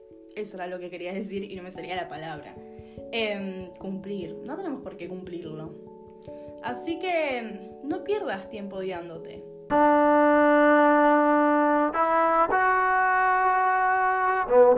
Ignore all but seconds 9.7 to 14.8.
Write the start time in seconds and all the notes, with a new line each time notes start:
9.70 D4
11.93 E4
12.51 F#4
14.48 B3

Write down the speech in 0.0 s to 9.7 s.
Eso era lo que quería decir y no me salía la palabra. Em, cumplir. No tenemos por qué cumplirlo. Así que no pierdas tiempo odiándote.